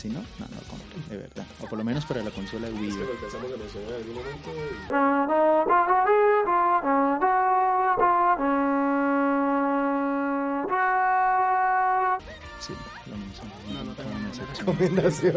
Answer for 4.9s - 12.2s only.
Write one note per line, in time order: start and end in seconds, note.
4.90 5.27 C#4
5.27 5.66 D#4
5.68 5.88 F4
5.88 6.06 F#4
6.06 6.44 G#4
6.45 6.82 F4
6.82 7.20 C#4
7.20 7.97 F#4
7.99 8.37 F4
8.37 10.68 C#4
10.68 12.19 F#4